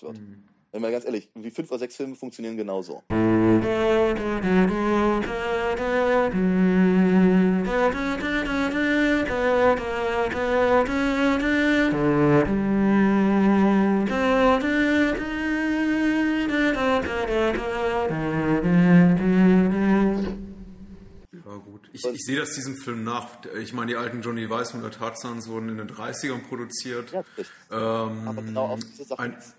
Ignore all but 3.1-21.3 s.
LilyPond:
\new Staff \with { instrumentName = "cello" } { \time 4/4 \tempo 4 = 112 a,4 a4 gis8 fis8 gis4 | ais4 b4 fis2~ | fis8 b8 cis'8 d'8 cis'8 d'4 b8~ | b8 ais4 b4 cis'4 d'8~ |
d'8 d4 g2~ g8~ | g8 c'4 d'4 dis'4.~ | dis'4 d'8 c'8 ais8 a8 ais4 | dis4 f4 fis4 g4 | }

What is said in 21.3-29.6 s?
Ja gut. Ich, ich sehe das diesem Film nach. Ich meine, die alten Johnny Weissmuller Tarzans wurden in den 30ern produziert. Ja. Ähm, Aber genau auf diese Sachen